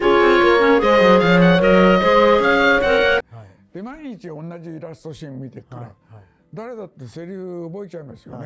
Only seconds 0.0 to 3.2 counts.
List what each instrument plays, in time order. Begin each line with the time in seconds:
0.00 cello C#4, clarinet F4, horn G#4, oboe C#5
0.20 cello C4
0.42 cello A#3, horn A#4
0.59 clarinet C#4
0.78 cello G#3, clarinet G#4, horn C5, oboe D#5
1.00 cello F#3
1.19 cello F3, horn C#5, oboe F5
1.41 oboe F#5
1.59 cello F#3, clarinet A#4, oboe D#5
2.01 cello G#3, clarinet G#4, horn C5
2.39 cello C#4, horn C#5, oboe F5
2.81 cello C4, clarinet A#4, oboe F#5
3.01 cello A#3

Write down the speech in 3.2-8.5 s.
はい。で毎日同じラストシーン見てるから、誰だってセリフ覚えちゃいますよね。